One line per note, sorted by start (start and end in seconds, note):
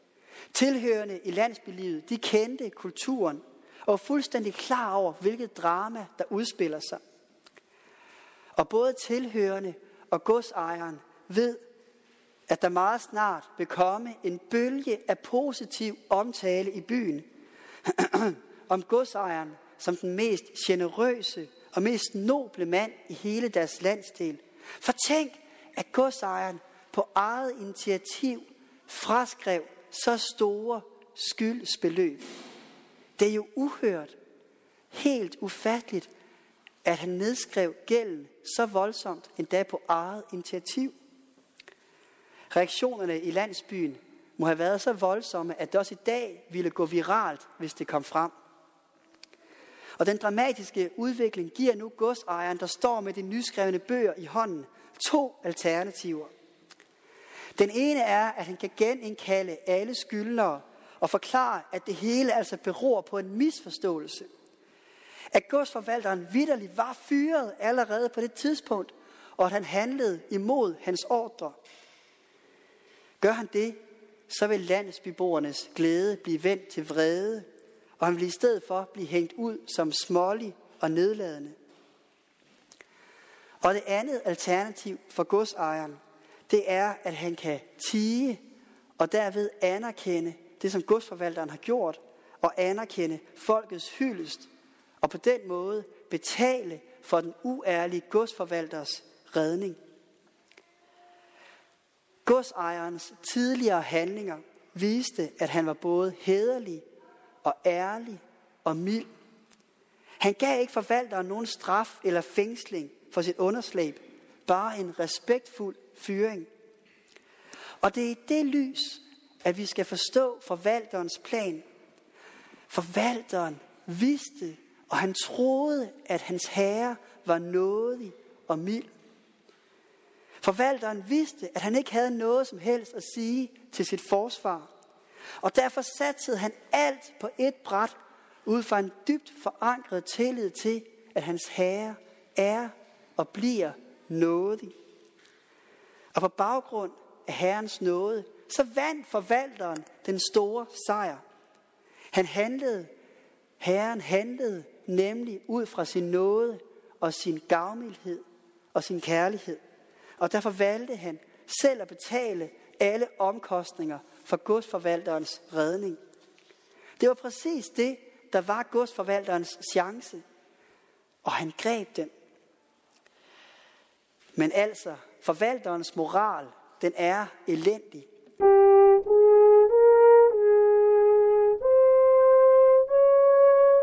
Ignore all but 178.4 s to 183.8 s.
178.40 179.02 G4
179.06 179.69 G#4
179.69 180.30 A#4
180.30 181.57 G#4
181.60 182.88 C5
182.88 183.82 C#5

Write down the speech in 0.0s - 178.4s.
Tilhørende i landsbylivet, de kendte kulturen og var fuldstændig klar over, hvilket drama, der udspiller sig. Og både tilhørende og godsejeren ved, at der meget snart vil komme en bølge af positiv omtale i byen om godsejeren som den mest generøse og mest noble mand i hele deres landsdel. For tænk, at godsejeren på eget initiativ fraskrev så store skyldsbeløb. Det er jo uhørt, helt ufatteligt, at han nedskrev gælden så voldsomt endda på eget initiativ. Reaktionerne i landsbyen må have været så voldsomme, at det også i dag ville gå viralt, hvis det kom frem. Og den dramatiske udvikling giver nu godsejeren, der står med de nyskrevne bøger i hånden, to alternativer. Den ene er, at han kan genindkalde alle skyldnere og forklare, at det hele altså beror på en misforståelse. At godsforvalteren vidderligt var fyret allerede på det tidspunkt, og at han handlede imod hans ordre. Gør han det, så vil landsbyboernes glæde blive vendt til vrede, og han vil i stedet for blive hængt ud som smålig og nedladende. Og det andet alternativ for godsejeren, det er, at han kan tige og derved anerkende det, som godsforvalteren har gjort, og anerkende folkets hyldest, og på den måde betale for den uærlige godsforvalters redning. Godsejerens tidligere handlinger viste, at han var både hederlig og ærlig og mild. Han gav ikke forvalteren nogen straf eller fængsling for sit underslæb, bare en respektfuld fyring. Og det er i det lys, at vi skal forstå forvalterens plan. Forvalteren vidste, og han troede, at hans herre var nådig og mild. Forvalteren vidste, at han ikke havde noget som helst at sige til sit forsvar. Og derfor satte han alt på et bræt, ud fra en dybt forankret tillid til, at hans herre er og bliver nådig. Og på baggrund af Herrens nåde, så vandt forvalteren den store sejr. Han handlede, Herren handlede nemlig ud fra sin nåde og sin gavmildhed og sin kærlighed. Og derfor valgte han selv at betale alle omkostninger for godsforvalterens redning. Det var præcis det, der var godsforvalterens chance. Og han greb den. Men altså, forvalterens moral, den er elendig.